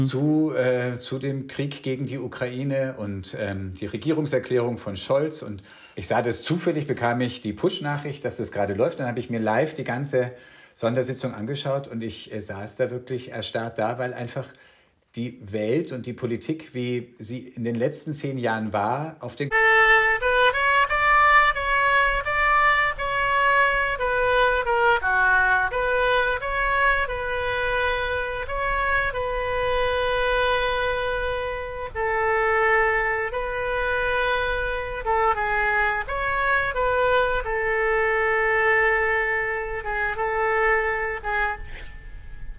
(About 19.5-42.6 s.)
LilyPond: \new Staff \with { instrumentName = "oboe" } { \time 4/4 \tempo 4 = 87 a'4 b'8 cis''8 d''4 cis''4 | d''4 cis''4. b'4 ais'8 | fis'4 b'4 cis''4 b'4~ | b'4 cis''4 b'2~ |
b'2 a'2 | b'2~ b'8 a'8 gis'4 | cis''4 b'4 a'2~ | a'4. gis'8 a'4. gis'8 | }